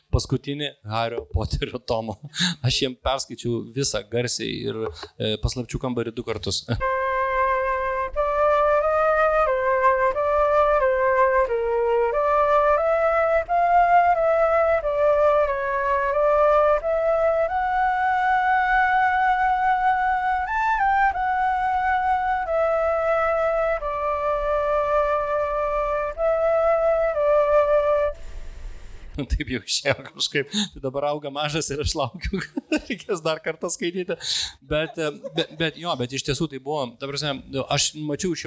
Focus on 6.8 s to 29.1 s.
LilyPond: \new Staff \with { instrumentName = "flute" } { \time 4/4 \tempo 4 = 90 c''2 d''4 dis''4 | c''4 d''4 c''4 ais'4 | d''4 e''4 f''4 e''4 | d''4 cis''4 d''4 e''4 |
fis''1~ | fis''8 a''8 g''8 fis''2 e''8~ | e''4. d''2~ d''8~ | d''4 e''4. d''4. | }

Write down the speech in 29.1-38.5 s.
Taip jau išėjo kažkaip. Tai dabar auga mažas ir aš laukiu, reikės dar kartą skaityti. Bet, e, bet, bet jo, bet iš tiesų tai buvo, ta prasme, aš mačiau iš